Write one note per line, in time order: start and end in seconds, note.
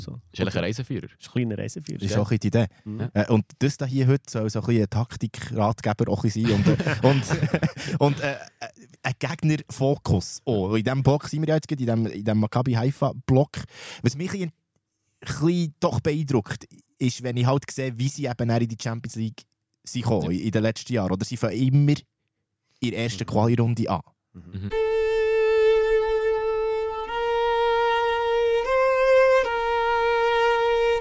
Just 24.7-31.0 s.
24.70 27.07 A4
27.07 28.65 A#4
28.65 29.44 C5
29.44 31.01 A#4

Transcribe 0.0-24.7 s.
so. Ist eigentlich ein Reiseführer. Ist ein kleiner Reiseführer. Das ist auch ein bisschen die Idee. Mhm. Äh, und das da hier heute soll so ein bisschen ein Taktikratgeber auch sein. Und, äh, und, und äh, ein Gegnerfokus. Oh, in diesem Block sind wir ja jetzt in diesem, in diesem Maccabi Haifa Block. Was mich ein bisschen doch beeindruckt, ist, wenn ich halt sehe, wie sie eben in die Champions League sind gekommen, in den letzten Jahren. Oder sie fangen immer in der ersten Quali-Runde an. Mhm.